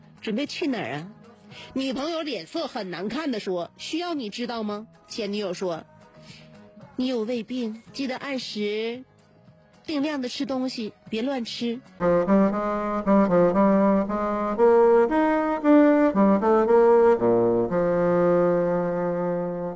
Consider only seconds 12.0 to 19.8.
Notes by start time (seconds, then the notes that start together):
12.00 F3
12.26 G3
12.51 G#3
13.05 G3
13.28 F3
13.53 G3
14.08 G#3
14.56 A#3
15.08 D#4
15.62 D4
16.14 G3
16.40 A3
16.66 A#3
17.17 A#2
17.69 F3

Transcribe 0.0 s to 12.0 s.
准备去哪儿啊？”女朋友脸色很难看的说：“需要你知道吗？”前女友说：“你有胃病，记得按时定量的吃东西，别乱吃。”